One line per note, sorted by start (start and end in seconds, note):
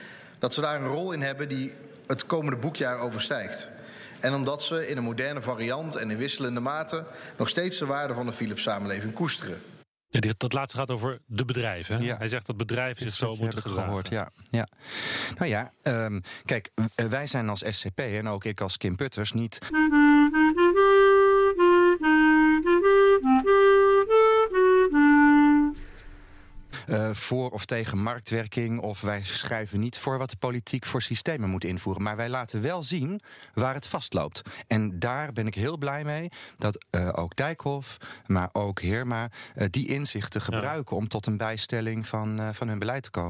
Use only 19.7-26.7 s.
19.70 19.89 D#4
19.89 20.30 D4
20.30 20.51 D#4
20.54 20.73 F4
20.73 21.55 G4
21.55 21.97 F4
22.00 22.62 D#4
22.62 22.80 F4
22.80 23.20 G4
23.20 23.41 C4
23.43 24.06 G4
24.06 24.48 A4
24.50 24.89 F#4
24.89 25.73 D4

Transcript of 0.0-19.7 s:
Dat ze daar een rol in hebben die het komende boekjaar overstijgt. En omdat ze in een moderne variant en in wisselende mate nog steeds de waarde van de Philips-samenleving koesteren. Ja, dat laatste gaat over de bedrijven. Ja. Hij zegt dat bedrijven zich zo moeten gedragen. Gehoord, ja. ja. Nou ja, um, kijk, wij zijn als SCP en ook ik als Kim Putters niet